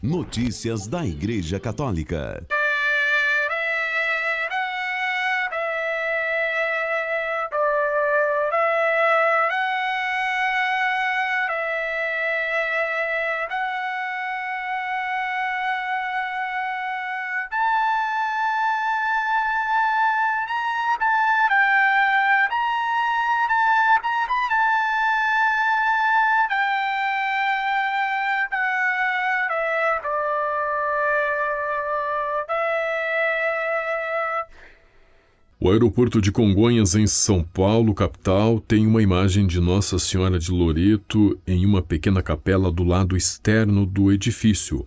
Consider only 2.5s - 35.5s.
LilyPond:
\new Staff \with { instrumentName = "trumpet" } { \time 4/4 \tempo 4 = 60 d''4 e''4 fis''4 e''4~ | e''4 d''4 e''4 fis''4~ | fis''4 e''2 fis''4~ | fis''2. a''4~ |
a''2 ais''8 a''8 g''4 | ais''4 a''8 ais''16 b''16 a''2 | g''2 fis''4 e''8 d''8~ | d''2 e''2 | }